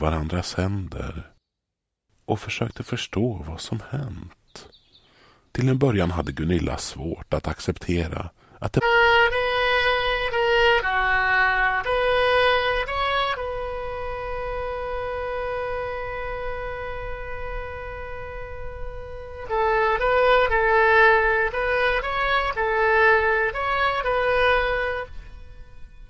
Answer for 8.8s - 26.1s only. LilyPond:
\new Staff \with { instrumentName = "oboe" } { \time 4/4 \tempo 4 = 118 ais'4 b'2 ais'4 | fis'2 b'2 | cis''4 b'2.~ | b'1~ |
b'1~ | b'4 a'4 b'4 a'4~ | a'4 b'4 cis''4 a'4~ | a'4 cis''4 b'2 | }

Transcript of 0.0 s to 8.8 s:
varandras händer och försökte förstå vad som hänt. Till en början hade Gunilla svårt att acceptera att det